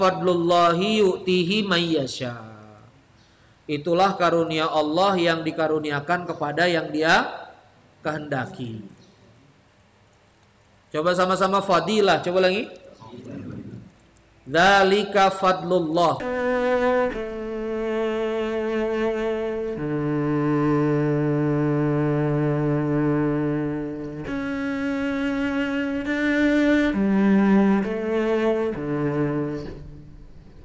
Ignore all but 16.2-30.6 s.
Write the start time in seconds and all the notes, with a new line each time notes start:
16.20 B3
17.13 A3
19.77 D3
24.27 C#4
26.05 D4
26.93 G3
27.83 A3
28.75 D3